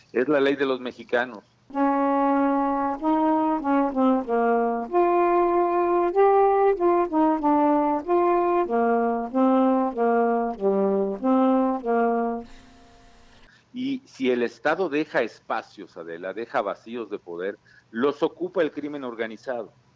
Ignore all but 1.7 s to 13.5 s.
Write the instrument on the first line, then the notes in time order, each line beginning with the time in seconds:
saxophone
1.70 C#4
2.99 D#4
3.60 C#4
3.92 C4
4.24 A#3
4.89 F4
6.12 G4
6.75 F4
7.08 D#4
7.39 D4
8.03 F4
8.65 A#3
9.30 C4
9.92 A#3
10.54 G3
11.19 C4
11.81 A#3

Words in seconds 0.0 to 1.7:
Es la ley de los mexicanos.